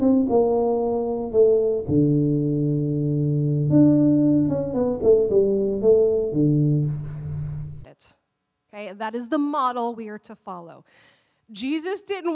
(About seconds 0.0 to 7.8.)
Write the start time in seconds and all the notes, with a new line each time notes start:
0.00 C4
0.29 A#3
1.32 A3
1.88 D3
3.69 D4
4.48 C#4
4.73 B3
5.03 A3
5.29 G3
5.81 A3
6.32 D3